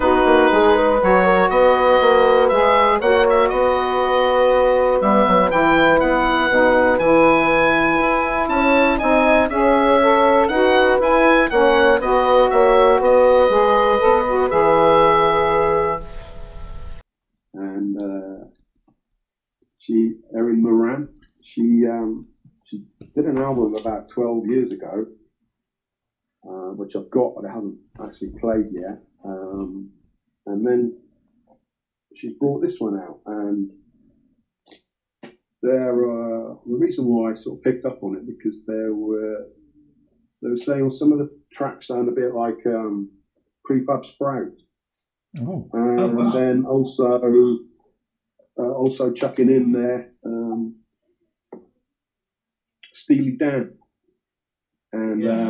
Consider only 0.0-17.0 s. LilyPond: <<
  \new Staff \with { instrumentName = "oboe" } { \time 4/4 \tempo 4 = 120 b'2 cis''4 dis''4~ | dis''4 e''4 fis''8 e''8 dis''4~ | dis''2 e''4 g''4 | fis''2 gis''2~ |
gis''4 a''4 gis''4 e''4~ | e''4 fis''4 gis''4 fis''4 | dis''4 e''4 dis''2~ | dis''4 e''2. | }
  \new Staff \with { instrumentName = "horn" } { \time 4/4 fis'4 gis'8 b'4 ais'8 b'4~ | b'2 cis''4 b'4~ | b'1~ | b'1~ |
b'4 cis''4 dis''4 cis''4~ | cis''4 b'2 cis''4 | b'4 cis''4 b'2~ | b'1 | }
  \new Staff \with { instrumentName = "saxophone" } { \time 4/4 dis'2 fis'2~ | fis'4 gis'4 fis'2~ | fis'2 b4 e'4~ | e'4 dis'4 e'2~ |
e'2 dis'4 gis'4 | a'4 fis'4 e'4 cis'4 | fis'2. gis'4 | a'8 fis'8 gis'2. | }
  \new Staff \with { instrumentName = "bassoon" } { \time 4/4 b8 ais8 gis4 fis4 b4 | ais4 gis4 ais4 b4~ | b2 g8 fis8 e4 | b4 b,4 e2 |
e'4 cis'4 c'4 cis'4~ | cis'4 dis'4 e'4 ais4 | b4 ais4 b4 gis4 | b4 e2. | }
>>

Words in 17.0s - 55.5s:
and uh, she Erin Moran. She um, she did an album about twelve years ago, uh, which I've got but I haven't actually played yet. Um, and then she's brought this one out, and there uh, the reason why I sort of picked up on it because there were they were saying well, some of the tracks sound a bit like um, Prefab Sprout, Oh, and Oh, wow. then also uh, also chucking in there um, Steely Dan, and Yeah.